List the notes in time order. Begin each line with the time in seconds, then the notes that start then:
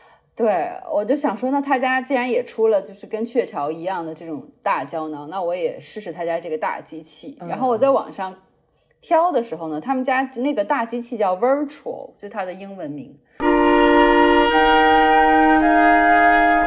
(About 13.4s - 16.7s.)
13.40 D4 F4 A#4 A#5
14.47 D#4 G5
15.60 G#4 F5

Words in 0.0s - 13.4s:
对，我就想说，那他家既然也出了，就是跟雀巢一样的这种大胶囊，那我也试试他家这个大机器。然后我在网上 挑的时候呢，他们家那个大机器叫 Virtual，就是它的英文名，